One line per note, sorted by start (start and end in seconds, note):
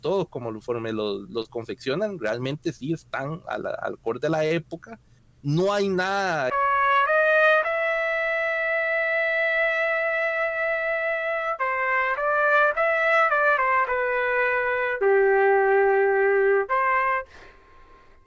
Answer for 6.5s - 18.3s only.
6.50 7.06 C#5
7.06 7.63 D#5
7.64 11.59 E5
11.59 12.16 C5
12.16 12.73 D5
12.75 13.30 E5
13.30 13.58 D5
13.58 13.86 C5
13.87 15.00 B4
15.01 16.68 G4
16.68 17.25 C5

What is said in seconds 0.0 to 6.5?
todos como los, los confeccionan, realmente sí están al, al core de la época. No hay nada